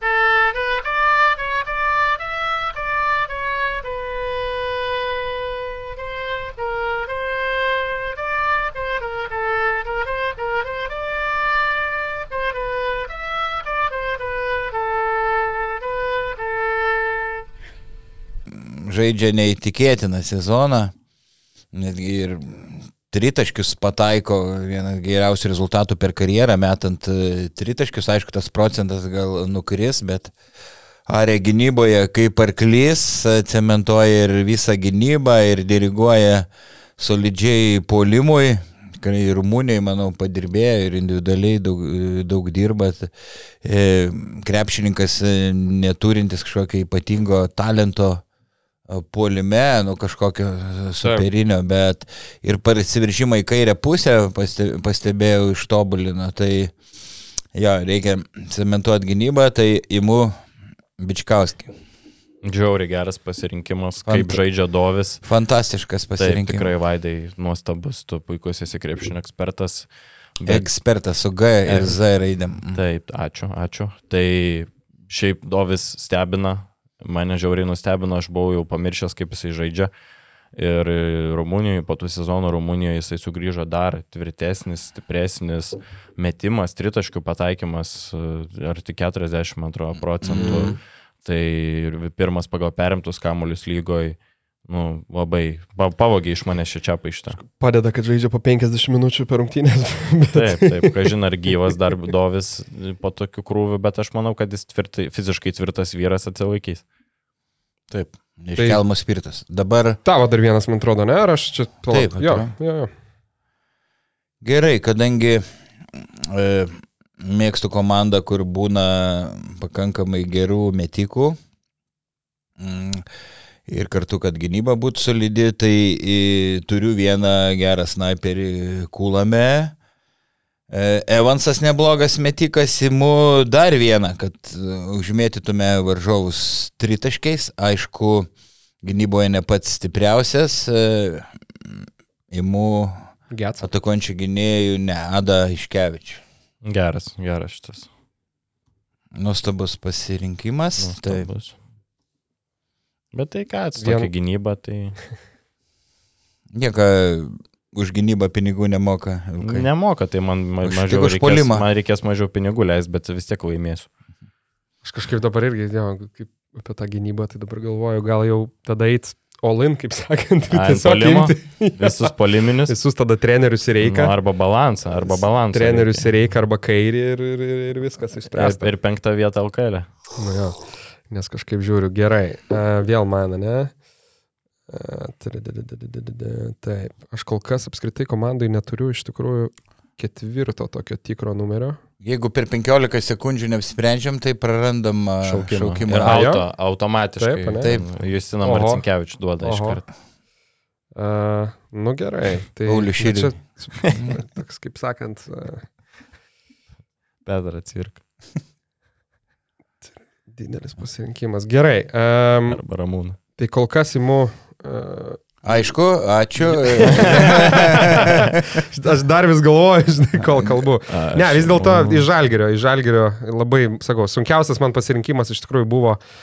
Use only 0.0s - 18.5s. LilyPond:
\new Staff \with { instrumentName = "oboe" } { \time 4/4 \tempo 4 = 110 a'4 b'8 d''4 cis''8 d''4 | e''4 d''4 cis''4 b'4~ | b'2. c''4 | ais'4 c''2 d''4 |
c''8 ais'8 a'4 ais'8 c''8 ais'8 c''8 | d''2~ d''8 c''8 b'4 | e''4 d''8 c''8 b'4 a'4~ | a'4 b'4 a'2 | }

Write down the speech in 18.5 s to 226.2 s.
žaidžia neįtikėtiną sezoną, netgi ir tritaškius pataiko, vienas geriausių rezultatų per karjerą, metant e, tritaškius, aišku, tas procentas gal nukris, bet Arė gynyboje kaip arklys, cementuoja ir visą gynybą ir diriguoja solidžiai polimui. Ir Rumuniai, manau, padirbėjo ir individualiai daug, daug dirbat. E, krepšininkas e, neturintis kažkokio ypatingo talento puolime, nu kažkokio superinio, bet ir parsiviržimą į kairę pusę pastebėjau ištobulino. Tai jo, reikia cementuoti gynybą, tai imu Bičkauskį. Džiauriai geras pasirinkimas, kaip Fant... žaidžia Dovis. Fantastiškas pasirinkimas. Taip, tikrai vaidai nuostabus, tu puikus esi krepšinio ekspertas. Bet... Ekspertas su G ir Z raidėm. Taip, ačiū, ačiū. Tai šiaip Dovis stebina, mane žiauriai nustebino, aš buvau jau pamiršęs, kaip jisai žaidžia. Ir Rumunijoje, po tų sezonų Rumunijoje jisai sugrįžo dar tvirtesnis, stipresnis metimas, tritaškių pataikymas ar tik 42 procentų. Mm. Tai pirmas pagal perimtus kamuolius lygoje. Nu, labai pavogė iš manęs šį čia paaištą. Padeda, kad žaidžia po 50 minučių per rungtynės. Bet... Taip, taip, kažin ar gyvas dar dovis po tokių krūvių, bet aš manau, kad jis tvirtai, fiziškai tvirtas vyras atsilaikys. Taip. Neiškelmas tai, spiritas. Dabar. Tavo dar vienas, man atrodo, ne? Ar aš čia... Pala... Taip, jo, jo, jo. Gerai, kadangi e, mėgstu komandą, kur būna pakankamai gerų metikų mm, ir kartu, kad gynyba būtų solidi, tai e, turiu vieną gerą sniperį Kūlame. E, Evansas neblogas metikas, imu dar vieną, kad e, užmėtytume varžovus tritaškiais. Aišku, gynyboje ne pats stipriausias. E, imu atakuojančių gynėjų, ne Ada Iškevičių. Geras, geras šitas. Nuostabus pasirinkimas. Nuostabus. Taip. Bet tai ką, tokia gynyba, tai... Nieko už gynybą pinigų nemoka. Ilkai. Nemoka, tai man, ma už, mažiau reikės, man reikės mažiau pinigų leis, bet vis tiek laimėsiu. Aš kažkaip dabar irgi, jo, kaip apie tą gynybą, tai dabar galvoju, gal jau tada eit Olin, kaip sakant, A, tiesiog polimo, visus poliminius. Visus tada trenerius į reiką. Nu, arba balansą, arba balansą. Trenerius į reiką, arba kairį ir, ir, ir, ir viskas išspręsta. Ir, ir penktą vietą LKL. E. Nu jo, nes kažkaip žiūriu, gerai. Uh, vėl man, ne? Taip, aš kol kas apskritai komandai neturiu iš tikrųjų ketvirto tokio tikro numerio. Jeigu per 15 sekundžių neapsprendžiam, tai prarandam šaukimą. šaukimą. Auto, automatiškai. Taip, taip. Justina Marcinkievičius duoda Oho. iš karto. Uh, nu gerai. Tai Paulius Šilė. Toks kaip sakant. Uh, Pedra cirka. Didelis pasirinkimas. Gerai. Um, Arba Ramūna. Tai kol kas įimu Aišku, ačiū. Aš dar vis galvoju, žinai, kol kalbu. Ne, vis dėlto iš Žalgerio, iš Žalgerio labai, sakau, sunkiausias man pasirinkimas iš tikrųjų buvo